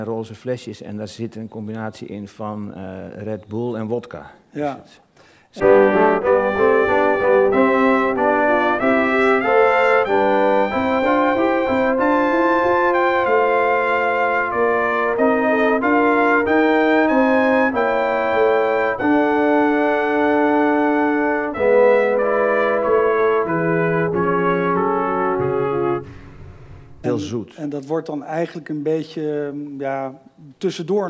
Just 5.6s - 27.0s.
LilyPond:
<<
  \new Staff \with { instrumentName = "trumpet" } { \time 4/4 \tempo 4 = 94 g'4 d''2 e''4 | d''4 e''4 f''4 g''4~ | g''2 a''4. g''8 | f''2 d''4 dis''4 |
f''4 g''4 gis''4 g''4~ | g''4 fis''2.~ | fis''4 e''4 d''4 cis''4 | b'4 cis''4 a'4 gis'4 | }
  \new Staff \with { instrumentName = "horn" } { \time 4/4 d'4 g'2.~ | g'8 f'8 e'8 g'8 c''4 b'4 | c''1~ | c''2 ais'4. a'8 |
ais'2 c''4 cis''4~ | cis''4 a'2.~ | a'4 b'2~ b'8 a'8 | gis'2~ gis'8 fis'4 f'8 | }
  \new Staff \with { instrumentName = "trombone" } { \time 4/4 b8 a8 b8 c'8 d'8 b8 c'4 | d'4 g'4 a'4 d'4 | e'8 f'8 g'8 e'8 f'2~ | f'2. dis'4 |
f'4 dis'2 e'4~ | e'4 d'2.~ | d'4 b4 e'2~ | e'4 cis'2. | }
  \new Staff \with { instrumentName = "tuba" } { \time 4/4 g8 fis8 g8 a8 b8 g8 c'4 | b4 c'4 a4 g4 | c'8 d'8 e'8 c'8 d'8 e'8 f'4 | a2 ais4 c'4 |
d'4 dis'4 c'4 ais4 | a4 d'2.~ | d'4 gis2 a4 | e4 f4 fis4 cis4 | }
>>